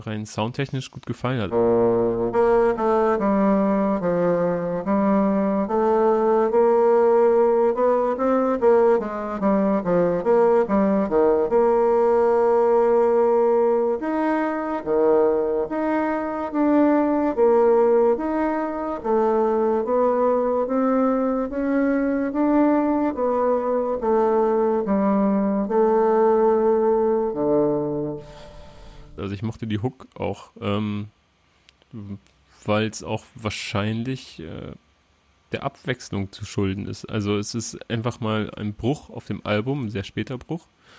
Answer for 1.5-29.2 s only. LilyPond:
\new Staff \with { instrumentName = "bassoon" } { \time 4/4 \tempo 4 = 72 ais,4 ais8 a8 g4 f4 | g4 a4 ais4. b8 | c'8 ais8 gis8 g8 f8 ais8 g8 dis8 | ais2. dis'4 |
dis4 dis'4 d'4 ais4 | dis'4 a4 b4 c'4 | cis'4 d'4 b4 a4 | g4 a2 d4 | }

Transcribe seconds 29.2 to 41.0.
Also ich mochte die Hook auch, ähm, weil es auch wahrscheinlich äh, der Abwechslung zu schulden ist. Also es ist einfach mal ein Bruch auf dem Album, ein sehr später Bruch.